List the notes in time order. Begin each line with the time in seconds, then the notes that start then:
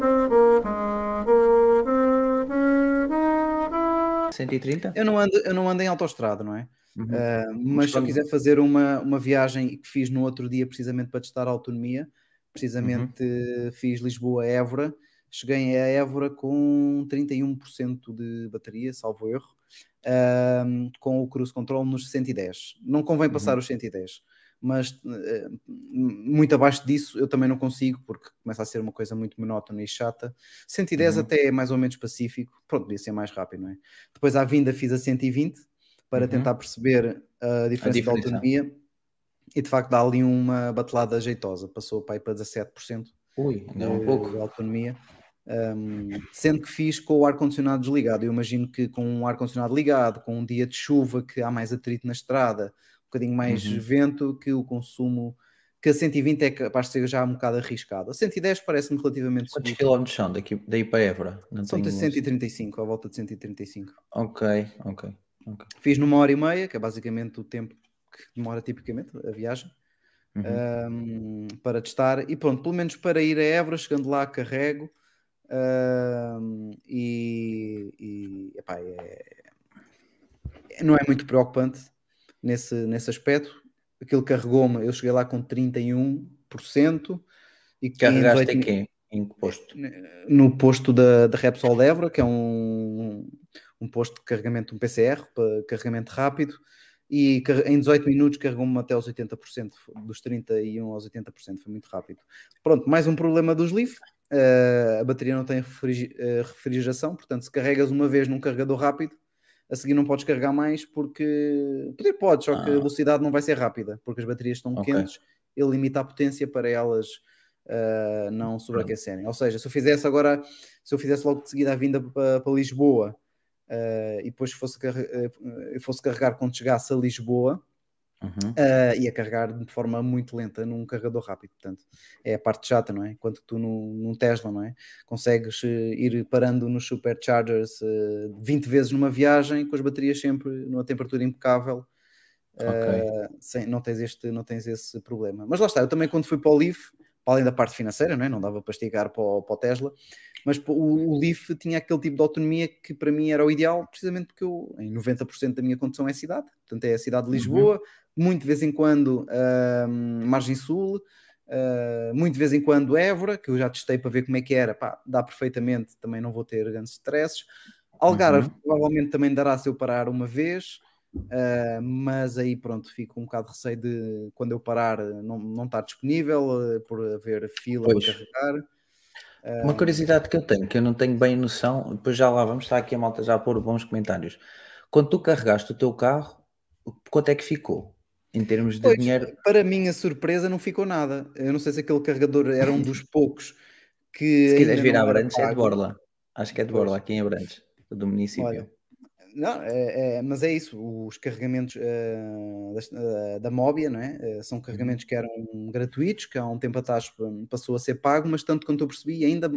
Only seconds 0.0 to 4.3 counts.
0.00 C4
0.29 A#3
0.64 G#3
1.25 A#3
1.84 C4
2.48 C#4
3.08 D#4
3.70 E4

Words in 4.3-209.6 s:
130? Eu não, ando, eu não ando em autostrada, não é? Uhum. Uh, mas se eu quiser fazer uma, uma viagem que fiz no outro dia, precisamente para testar a autonomia, precisamente Uhum. uh, fiz Lisboa-Évora, cheguei a Évora com 31% de bateria, salvo erro, um, com o cruise control nos 110. Não convém passar Uhum. os 110, mas uh, muito abaixo disso eu também não consigo, porque começa a ser uma coisa muito monótona e chata. 110 Uhum. até é mais ou menos pacífico, pronto, podia ser mais rápido, não é? Depois à vinda fiz a 120 para Uhum. tentar perceber a diferença da diferença. autonomia e de facto dá ali uma batelada jeitosa, passou para, aí para 17% Ui, ainda é um pouco. de autonomia. Um, sendo que fiz com o ar-condicionado desligado. Eu imagino que com um ar-condicionado ligado, com um dia de chuva que há mais atrito na estrada, um bocadinho mais Uhum. vento, que o consumo, que a 120 é capaz de ser já um bocado arriscado. A 110 parece-me relativamente Quantos seguro. quilómetros são daqui, daí para Évora? Não São tenho- 135, à volta de 135. Ok, ok. ok. Fiz numa hora e meia, que é basicamente o tempo que demora tipicamente a viagem, Uhum. um, para testar. E pronto, pelo menos para ir a Évora, chegando lá, carrego. Um, e e epá, é- não é muito preocupante nesse, nesse aspecto. Aquilo carregou-me, eu cheguei lá com 31% e Carregaste 18 em quê? Em que posto? no posto da, da Repsol de Évora, que é um, um posto de carregamento, um PCR, para carregamento rápido, e em 18 minutos carregou-me até aos 80%, dos 31 aos 80%, foi muito rápido. Pronto, mais um problema dos Leaf, eh, a bateria não tem refrigi- eh, refrigeração, portanto se carregas uma vez num carregador rápido, a seguir não podes carregar mais porque, poder podes, só que a Ah. velocidade não vai ser rápida, porque as baterias estão Ok. quentes, ele limita a potência para elas uh, não sobreaquecerem. Ou seja, se eu fizesse agora, se eu fizesse logo de seguida a vinda para, para Lisboa uh, e depois fosse, carre- uh, fosse carregar quando chegasse a Lisboa, Uhum. uh, ia carregar de forma muito lenta num carregador rápido. Portanto, é a parte chata, não é? Enquanto tu num, num Tesla, não é? Consegues uh, ir parando nos superchargers uh, 20 vezes numa viagem com as baterias sempre numa temperatura impecável. Uh, sem, não, tens este, não tens esse problema. Mas lá está, eu também quando fui para o Leaf, para além da parte financeira, não, é? não dava para esticar para o, para o Tesla, mas o, o Leaf tinha aquele tipo de autonomia que para mim era o ideal, precisamente porque eu, em 90% da minha condição é cidade, portanto é a cidade de Lisboa, uhum. muito de vez em quando uh, Margem Sul, uh, muito de vez em quando Évora, que eu já testei para ver como é que era, Pá, dá perfeitamente, também não vou ter grandes stresses. Algarve uhum. provavelmente também dará se eu parar uma vez, uh, mas aí pronto, fico um bocado de receio de quando eu parar não, não estar disponível, uh, por haver fila pois. para carregar. Uma curiosidade que eu tenho, que eu não tenho bem noção, depois já lá vamos estar aqui a malta já a pôr bons comentários. Quando tu carregaste o teu carro, quanto é que ficou? Em termos de pois, dinheiro? Para minha surpresa, não ficou nada. Eu não sei se aquele carregador era um dos poucos que. Se quiseres vir a Abrantes, é de Borla. Acho que é de Borla, aqui em Abrantes, do município. Olha, não, é, é, mas é isso, os carregamentos uh, da, uh, da não é? Uh, são carregamentos que eram gratuitos, que há um tempo atrás passou a ser pago, mas tanto quanto eu percebi, ainda